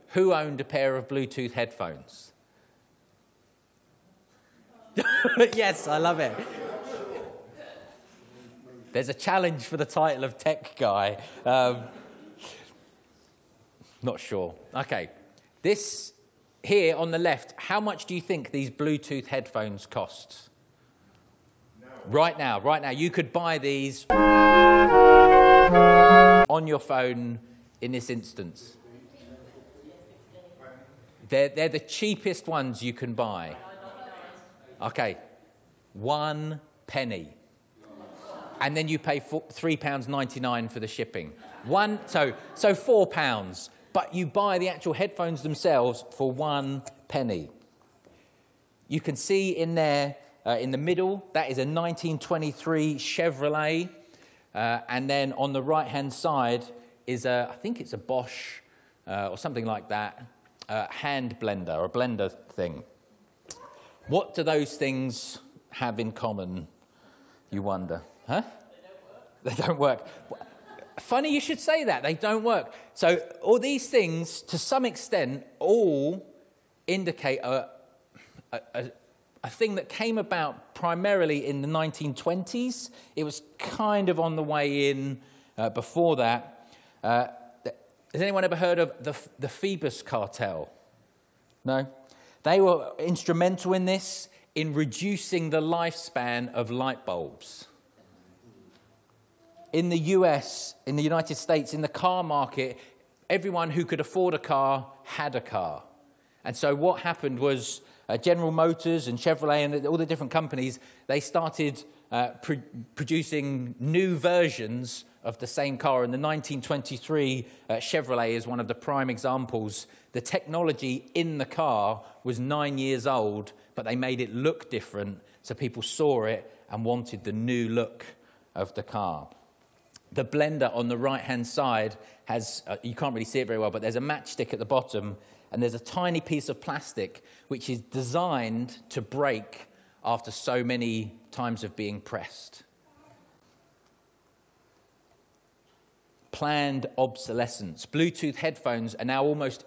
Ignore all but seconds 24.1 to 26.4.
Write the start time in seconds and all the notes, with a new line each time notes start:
24.10 G#3 D#4 C5 G#5
24.51 F4
24.87 D#3 F#4 A#4 F#5
25.30 C5
25.67 F3 G#4 F5
25.73 C#5
26.08 F#3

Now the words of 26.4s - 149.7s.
on your phone in this instance. They're, they're the cheapest ones you can buy. Okay. One penny and then you pay £3.99 for the shipping. One, so, so £4, but you buy the actual headphones themselves for one penny. You can see in there, uh, in the middle, that is a 1923 Chevrolet. Uh, and then on the right hand side is a, I think it's a Bosch uh, or something like that, uh, hand blender or a blender thing. What do those things have in common, you wonder? Huh? They don't work. Funny you should say that. They don't work. So, all these things, to some extent, all indicate a, a, a, thing that came about primarily in the 1920s. It was kind of on the way in uh, before that. Uh, has anyone ever heard of the, the Phoebus cartel? No? They were instrumental in this, in reducing the lifespan of light bulbs in the US, in the United States, in the car market, everyone who could afford a car had a car. And so what happened was uh, General Motors and Chevrolet and all the different companies, they started uh, pr- producing new versions of the same car. In the 1923 uh, Chevrolet is one of the prime examples. The technology in the car was nine years old, but they made it look different, so people saw it and wanted the new look of the car. The blender on the right hand side has, uh, you can't really see it very well, but there's a matchstick at the bottom, and there's a tiny piece of plastic which is designed to break after so many times of being pressed. Planned obsolescence. Bluetooth headphones are now almost